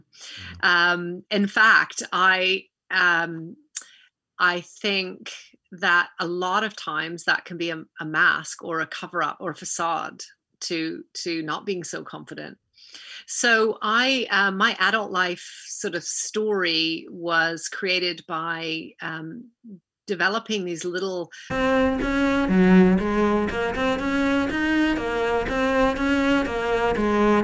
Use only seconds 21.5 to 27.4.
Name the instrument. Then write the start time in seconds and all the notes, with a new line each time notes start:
cello
21.50 C4
22.01 C#4
22.48 F#3
22.99 G#3
23.49 A#3
23.75 C4
23.99 C#4
24.50 D#4
24.96 A#3
25.48 C4
25.97 C#4
26.45 A#3
26.96 G#3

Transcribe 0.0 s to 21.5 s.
Mm-hmm. Um, in fact, I um, I think that a lot of times that can be a, a mask or a cover up or a facade to to not being so confident. So I, uh, my adult life sort of story was created by um, developing these little